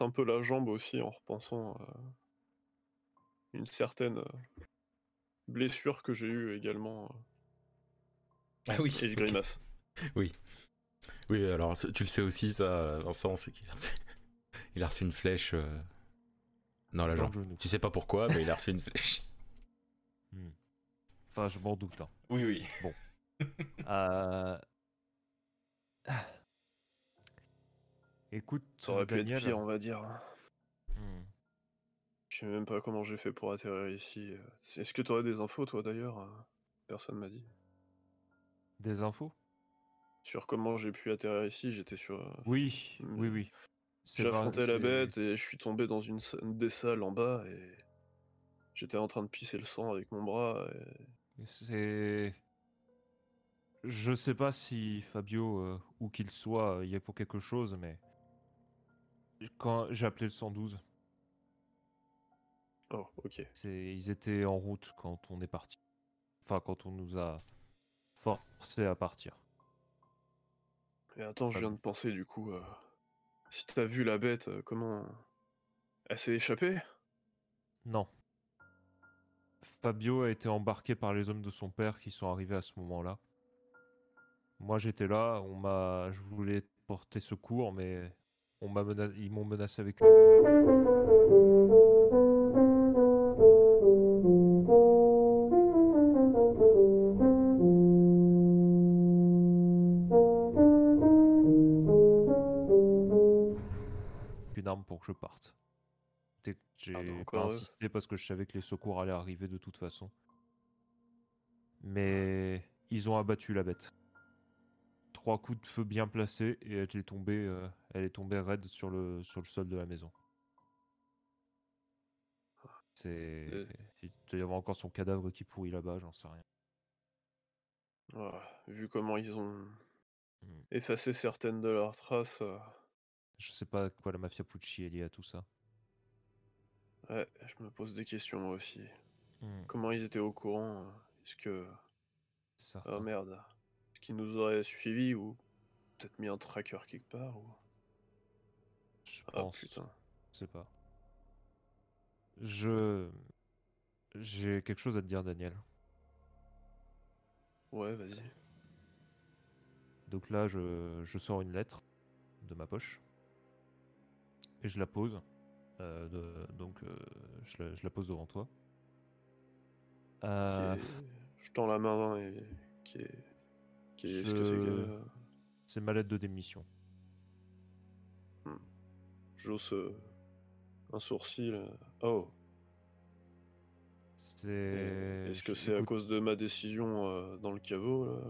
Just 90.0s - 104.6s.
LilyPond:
\new Staff \with { instrumentName = "tuba" } { \time 4/4 \tempo 4 = 142 a4 d'8 c'8 b8 a8 g4 | a4 b4 c'4 b4 | a4 g4 f4 ais4~ | ais4 f'8 e'8 d'8 c'8 ais8 a8 |
g4 c'4 f2~ | f1 | ais4 d'4 dis'4 dis4 | gis4 cis'4 g4 gis4 | }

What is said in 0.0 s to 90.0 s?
un peu la jambe aussi en repensant à une certaine euh, blessure que j'ai eue également euh, Ah oui. et je ok. grimace. Oui, alors c- tu le sais aussi, ça, Vincent, c'est qu'il a reçu... il a reçu une flèche euh, dans la jambe. Tu sais pas pourquoi, mais il a reçu une flèche. Hmm. Enfin, je m'en doute. hein. Oui, oui. Euh, Écoute, Ça aurait pu être pire on va dire. Hmm. Je sais même pas comment j'ai fait pour atterrir ici. Est-ce que tu aurais des infos toi d'ailleurs euh Personne m'a dit. Des infos? Sur comment j'ai pu atterrir ici, j'étais sur... euh, Oui, oui, oui. J'affrontais la bête et je suis tombé dans une, des salles en bas et j'étais en train de pisser le sang avec mon bras. Et... C'est. Je sais pas si Fabio, euh, où qu'il soit, euh, y est pour quelque chose, mais. Quand j'ai appelé le 112, Oh, ok. ils étaient en route quand on est parti. Enfin, quand on nous a forcé à partir. Et attends, je viens de penser du coup, euh, si t'as vu la bête, euh, comment... Elle s'est échappée? Non. Fabio a été embarqué par les hommes de son père qui sont arrivés à ce moment-là. Moi j'étais là, on m'a, je voulais porter secours, mais on ils m'ont menacé avec